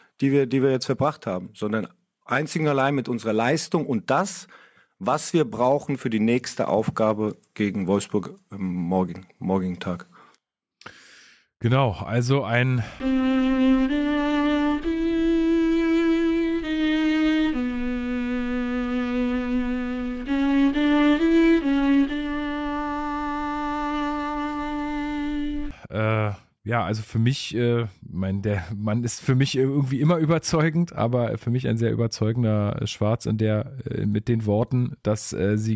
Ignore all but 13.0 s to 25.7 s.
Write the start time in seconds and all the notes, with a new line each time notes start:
13.00 C4
13.88 D4
14.84 E4
16.63 D#4
17.53 B3
20.26 C#4
20.74 D4
21.19 E4
21.61 C#4
22.09 D4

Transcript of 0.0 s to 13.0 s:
die wir, die wir jetzt verbracht haben, sondern einzig und allein mit unserer Leistung und das, was wir brauchen für die nächste Aufgabe gegen Wolfsburg am morgigen, morgigen Tag. Genau, also ein